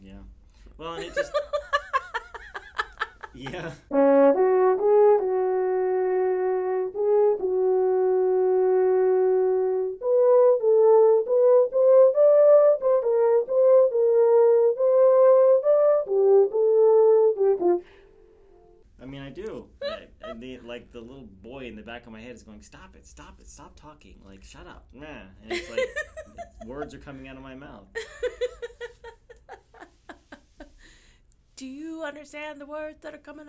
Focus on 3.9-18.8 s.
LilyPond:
\new Staff \with { instrumentName = "horn" } { \time 4/4 \tempo 4 = 138 cis'4 fis'4 gis'4 fis'4~ | fis'2. gis'4 | fis'1~ | fis'2 b'4. a'8~ |
a'4 b'4 c''4 d''4~ | d''8 c''8 ais'4 c''4 ais'4~ | ais'4 c''2 d''4 | g'4 a'2 g'8 f'8 | }